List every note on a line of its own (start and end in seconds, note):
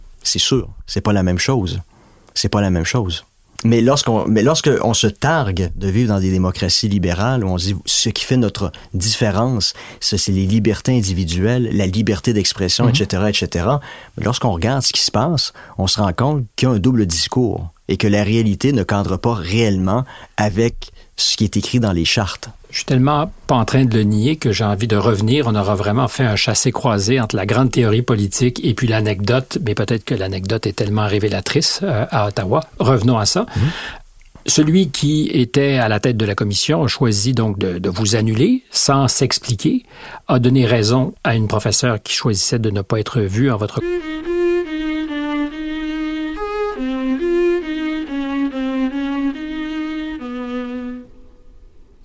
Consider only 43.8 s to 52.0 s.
43.80 44.00 F4
44.00 44.21 D#4
44.25 44.64 F4
44.64 45.07 D#4
45.08 45.50 D4
45.51 46.36 D#4
46.36 46.76 G#4
46.76 47.18 C4
47.19 47.61 F4
47.61 48.04 D#4
48.08 48.50 C#4
48.50 48.90 C4
48.90 49.33 C#4
49.34 50.19 D#4
50.19 51.04 B3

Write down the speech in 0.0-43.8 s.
C'est sûr. C'est pas la même chose. C'est pas la même chose. Mais lorsqu'on, mais se targue de vivre dans des démocraties libérales où on dit ce qui fait notre différence, c'est les libertés individuelles, la liberté d'expression, etc., mm-hmm. etc. Lorsqu'on regarde ce qui se passe, on se rend compte qu'il y a un double discours et que la réalité ne cadre pas réellement avec ce qui est écrit dans les chartes. Je suis tellement pas en train de le nier que j'ai envie de revenir. On aura vraiment fait un chassé-croisé entre la grande théorie politique et puis l'anecdote, mais peut-être que l'anecdote est tellement révélatrice euh, à Ottawa. Revenons à ça. Mhm. Celui qui était à la tête de la commission a choisi donc de, de vous annuler sans s'expliquer, a donné raison à une professeure qui choisissait de ne pas être vue en votre